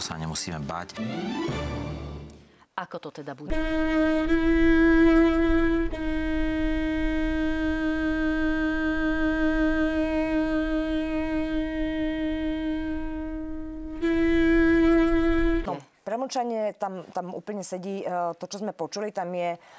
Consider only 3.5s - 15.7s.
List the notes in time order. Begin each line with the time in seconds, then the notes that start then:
3.50 D#4
4.27 E4
5.91 D#4
14.01 E4